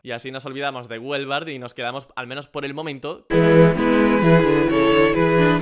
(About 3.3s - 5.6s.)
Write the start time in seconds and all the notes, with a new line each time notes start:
3.30 E3 G#3 B3 E4
3.75 G#3 B3 E4 B4
4.21 E3 E4 G#4
4.43 D3
4.69 C#3 A4 C#5
4.90 D3
5.14 E3 G#4 B4
5.37 D4